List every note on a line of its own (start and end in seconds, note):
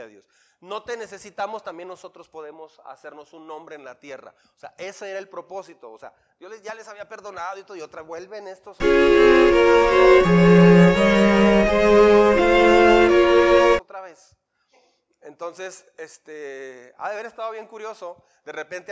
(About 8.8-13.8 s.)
8.80 9.14 C#4
8.80 9.88 F4
8.80 9.52 G#4
8.80 10.94 C#5
9.15 9.49 C4
9.49 10.20 A#3
9.49 9.88 A#4
9.89 10.24 F#4
9.89 10.23 C5
10.23 10.94 F3
10.23 10.94 G#4
10.23 11.65 C#5
10.94 11.65 G3
10.94 11.65 A#4
10.94 12.37 D#5
11.66 12.37 G#3
11.66 12.33 G#4
11.66 13.08 C5
12.33 13.09 A3
12.33 13.76 F4
12.33 13.08 F5
13.08 13.79 A#3
13.08 13.79 A#4
13.08 13.79 C#5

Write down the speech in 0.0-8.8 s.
de Dios. No te necesitamos, también nosotros podemos hacernos un nombre en la tierra. O sea, ese era el propósito. O sea, Dios ya les había perdonado y todo, y otra, vuelven estos